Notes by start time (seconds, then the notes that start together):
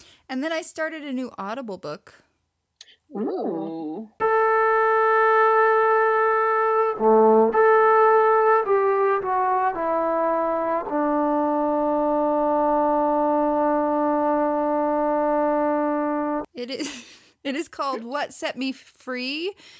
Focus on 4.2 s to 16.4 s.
4.20 A4
6.98 A3
7.52 A4
8.65 G4
9.21 F#4
9.74 E4
10.89 D4